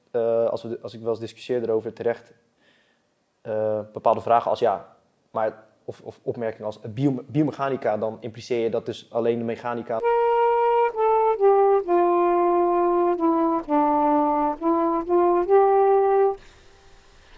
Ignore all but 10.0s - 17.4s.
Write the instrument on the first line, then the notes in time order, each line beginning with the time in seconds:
saxophone
10.00 A#4
10.93 A4
11.36 G4
11.83 F4
13.16 E4
13.64 D4
14.58 E4
15.04 F4
15.45 G4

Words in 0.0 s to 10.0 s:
uh, als, we, als ik wel eens discussieer erover, terecht uh, bepaalde vragen als ja, maar, of, of opmerkingen als bio, biomechanica, dan impliceer je dat dus alleen de mechanica